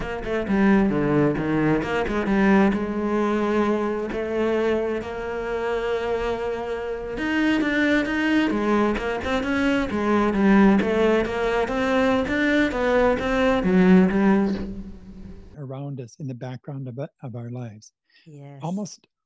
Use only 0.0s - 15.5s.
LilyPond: \new Staff \with { instrumentName = "cello" } { \time 4/4 \tempo 4 = 132 ais8 a8 g4 d4 dis4 | ais8 gis8 g4 gis2~ | gis4 a2 ais4~ | ais2.~ ais8. dis'16~ |
dis'8. d'4 dis'4 gis4 ais16~ | ais16 c'8 cis'4 gis4 g4 a16~ | a8. ais4 c'4~ c'16 d'4 | b4 c'4 fis4 g4 | }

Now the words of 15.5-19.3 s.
around us in the background of, of our lives. Yes. Almost